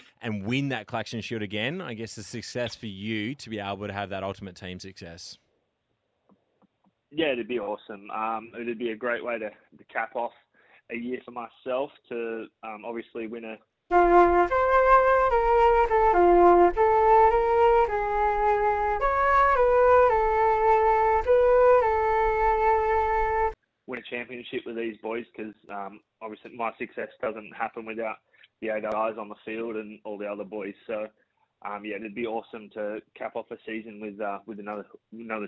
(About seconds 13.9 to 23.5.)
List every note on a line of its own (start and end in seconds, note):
13.90 14.47 F4
14.49 15.30 C5
15.30 15.87 A#4
15.89 16.13 A4
16.13 16.70 F4
16.76 17.30 A4
17.30 17.86 A#4
17.88 19.00 G#4
19.00 19.56 C#5
19.56 20.09 B4
20.09 21.22 A4
21.25 21.81 B4
21.81 23.50 A4